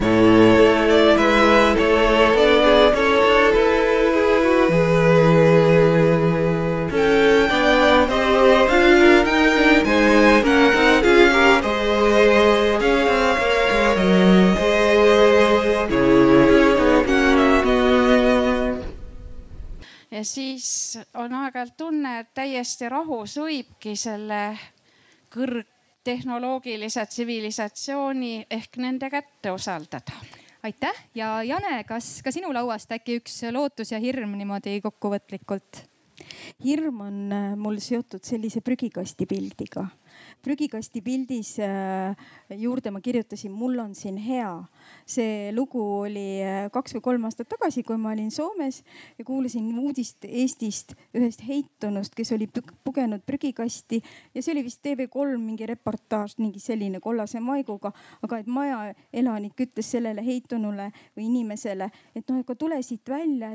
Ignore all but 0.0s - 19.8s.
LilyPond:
<<
  \new Staff \with { instrumentName = "violin" } { \time 4/4 \tempo 4 = 102 cis''4. d''8 e''4 cis''4 | d''4 cis''4 b'2~ | b'2.~ b'8. g''16~ | g''4.~ g''16 dis''4 f''4 g''16~ |
g''8. gis''4 fis''4 f''4 dis''16~ | dis''4.~ dis''16 f''2 dis''16~ | dis''2. cis''4~ | cis''4 fis''8 e''8 dis''2 | }
  \new Staff \with { instrumentName = "violin" } { \time 4/4 a'2 b'4 a'4~ | a'8 gis'8 a'2 gis'8 fis'8 | gis'2.~ gis'8. a'16~ | a'8. d''4 c''4. ais'8.~ |
ais'8. c''4 ais'4 gis'8 ais'8 c''16~ | c''4.~ c''16 cis''2~ cis''16~ | cis''8. c''2~ c''16 gis'4~ | gis'4 fis'2. | }
  \new Staff \with { instrumentName = "viola" } { \time 4/4 e'1 | d'4 e'2.~ | e'1~ | e'8. d'4 g'4 f'4 dis'16~ |
dis'16 d'8 dis'4 cis'8 dis'8 f'8 g'8 gis'16~ | gis'2~ gis'8. ais'4~ ais'16~ | ais'8. gis'2~ gis'16 e'4~ | e'8 dis'8 cis'4 b2 | }
  \new Staff \with { instrumentName = "cello" } { \time 4/4 a,4 a4 gis4 a4 | b4 cis'8 d'8 e'2 | e2.~ e8. cis'16~ | cis'8. b4 c'4 d'4 dis'16~ |
dis'8. gis4 ais8 c'8 cis'4 gis16~ | gis4.~ gis16 cis'8 c'8 ais8 gis8 fis16~ | fis8. gis2~ gis16 cis4 | cis'8 b8 ais4 b2 | }
>>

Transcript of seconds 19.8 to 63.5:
ja siis on aeg-ajalt tunne, et täiesti rahus võibki selle kõrgtehnoloogilise tsivilisatsiooni ehk nende kätte usaldada aitäh ja Jane, kas ka sinu lauast äkki üks lootus ja hirm niimoodi kokkuvõtlikult? hirm on äh, mul seotud sellise prügikasti pildiga prügikasti pildis äh, juurde ma kirjutasin, mul on siin hea. see lugu oli äh, kaks või kolm aastat tagasi, kui ma olin Soomes ja kuulasin uudist Eestist ühest heitunust, kes oli pugenud prügikasti ja see oli vist TV3 mingi reportaaž, mingi selline kollase maiguga. aga et maja elanik ütles sellele heitunule või inimesele, et noh, aga tule siit välja,